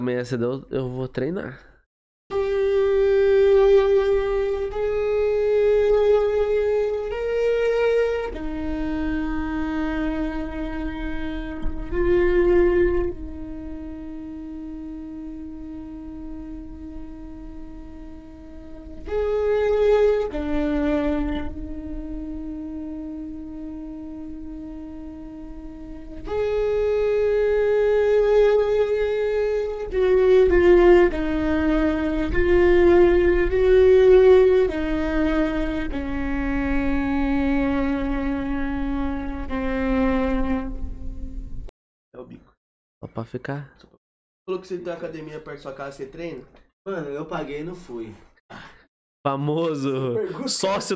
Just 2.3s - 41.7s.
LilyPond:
\new Staff \with { instrumentName = "viola" } { \time 4/4 \tempo 4 = 50 g'2 gis'2 | ais'4 dis'2. | f'4 dis'2.~ | dis'2 gis'4 d'4 |
dis'1 | gis'2. fis'8 f'8 | dis'4 f'4 fis'4 dis'4 | cis'2. c'4 | }